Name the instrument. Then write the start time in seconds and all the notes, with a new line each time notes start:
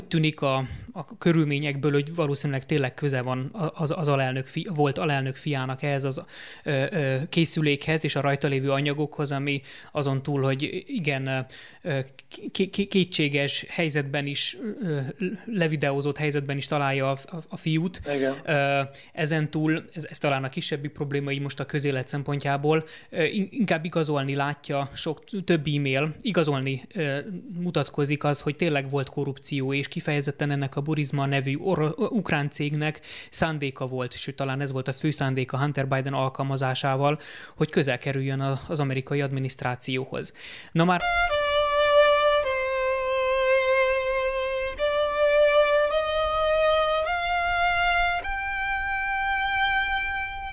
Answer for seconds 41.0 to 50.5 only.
violin
41.00 F5
41.29 D5
42.44 C5
44.78 D5
45.90 D#5
47.06 F5
48.23 G5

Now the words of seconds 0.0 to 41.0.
tűnik a, a körülményekből, hogy valószínűleg tényleg köze van az, az alelnök fi, volt alelnök fiának ehhez az ö, ö, készülékhez és a rajta lévő anyagokhoz, ami azon túl, hogy igen, kétséges helyzetben is, levideózott helyzetben is találja a, a, a fiút. Igen. Ezen túl, ez, ez talán a kisebbi probléma így most a közélet szempontjából, inkább igazolni látja sok több e-mail, igazolni mutatkozik az, hogy tényleg volt korrupció, és kifejezetten ennek a Burisma nevű or- ukrán cégnek szándéka volt, sőt talán ez volt a fő szándéka Hunter Biden alkalmazásával, hogy közel kerüljön az amerikai adminisztrációhoz. Na már